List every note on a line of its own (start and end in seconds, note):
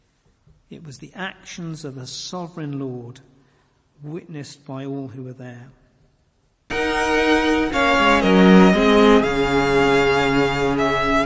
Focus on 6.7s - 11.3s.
6.70 7.70 D#4
6.70 7.71 D#4
6.70 7.69 A#4
6.70 7.72 F#5
7.71 7.97 A#3
7.71 8.73 C#4
7.71 8.22 C#5
7.71 8.21 F5
7.97 8.23 G#3
8.21 8.73 F#3
8.21 8.73 A#4
8.21 9.23 D#5
8.73 9.22 G#3
8.73 9.23 C4
8.73 11.26 G#4
9.22 11.26 C#3
9.22 11.26 C#4
9.22 10.75 F5
10.78 11.26 E5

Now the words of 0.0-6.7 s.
It was the actions of a sovereign Lord witnessed by all who were there.